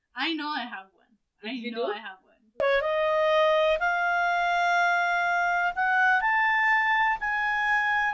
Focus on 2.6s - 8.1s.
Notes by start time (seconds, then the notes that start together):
2.60 C#5
2.81 D#5
3.79 F5
5.75 F#5
6.20 A5
7.20 G#5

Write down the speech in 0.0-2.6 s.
I know I have one. I You know do? I have one.